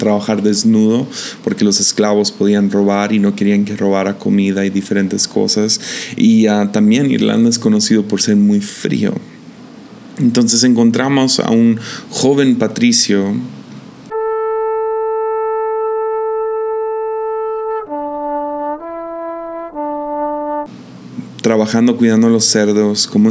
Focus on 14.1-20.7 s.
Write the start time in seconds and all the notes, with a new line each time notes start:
14.10 A4
17.86 D4
18.79 E4
19.72 D4